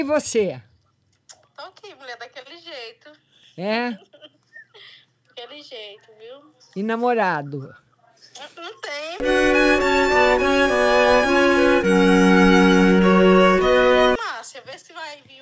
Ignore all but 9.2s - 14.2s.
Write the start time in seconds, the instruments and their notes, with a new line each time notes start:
9.20 cello D4, clarinet F#4 B4, violin F#5
9.53 violin G#5
9.77 cello C#4, clarinet C#5, violin A5
10.08 cello B3, clarinet D5
10.38 cello C#4, clarinet C#5, violin G#5
10.68 cello B3, clarinet D5
11.23 cello C#4, clarinet F4 C#5
11.56 clarinet B4
11.82 cello F#3, clarinet C#4 A#4, violin F#5
13.01 clarinet F#4, violin C#5
13.59 cello B3, clarinet B4, violin D#5